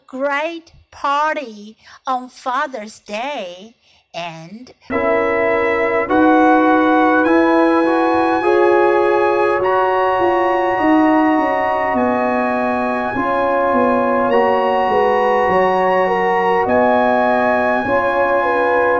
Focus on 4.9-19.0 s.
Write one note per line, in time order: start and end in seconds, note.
4.90 6.08 C#4
4.90 6.09 E4
4.90 6.08 A#4
4.90 6.08 E5
6.08 7.25 D#4
6.08 7.26 F#4
6.08 8.44 B4
6.08 7.24 F#5
7.24 8.40 E4
7.24 7.84 E4
7.24 9.59 G#5
7.85 8.42 F#4
8.40 9.58 F4
8.40 9.60 G#4
8.40 10.78 C#5
9.59 10.17 F#4
9.59 13.15 F#4
9.59 11.97 A#5
10.19 10.78 F4
10.78 11.37 D#4
10.78 13.13 D#5
11.37 11.93 C#4
11.93 13.11 B3
11.93 14.30 G#5
13.14 13.73 C#4
13.14 14.32 F4
13.14 14.90 C#5
13.73 14.28 B3
14.28 14.87 A#3
14.28 17.85 F#4
14.28 16.65 A#5
14.87 15.46 G#3
14.87 15.49 B4
15.48 16.65 F#3
15.48 16.07 C#5
16.07 16.65 A#4
16.65 17.84 B3
16.65 17.83 D#5
16.65 18.99 G#5
17.84 18.99 C#4
17.84 18.99 F4
17.84 18.43 C#5
18.43 18.99 B4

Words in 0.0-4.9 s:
great party on Father's Day and